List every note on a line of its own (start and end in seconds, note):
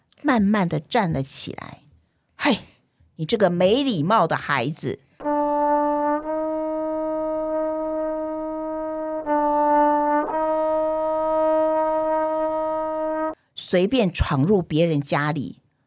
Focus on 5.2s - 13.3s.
5.20 6.21 D4
6.21 9.24 D#4
9.24 10.26 D4
10.30 13.34 D#4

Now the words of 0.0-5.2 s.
慢慢的站了起来。嘿，你这个没礼貌的孩子，